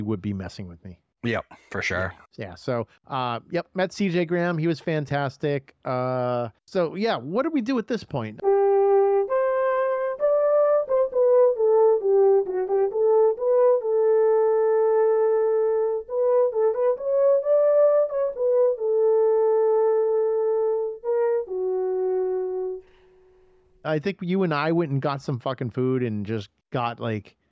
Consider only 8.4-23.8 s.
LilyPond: \new Staff \with { instrumentName = "horn" } { \time 4/4 \tempo 4 = 133 g'2 c''2 | d''4. c''8 b'4 a'4 | g'4 fis'8 g'8 a'4 b'4 | a'1~ |
a'4 b'4 a'8 b'8 cis''4 | d''4. cis''8 b'4 a'4~ | a'1 | ais'4 fis'2. | }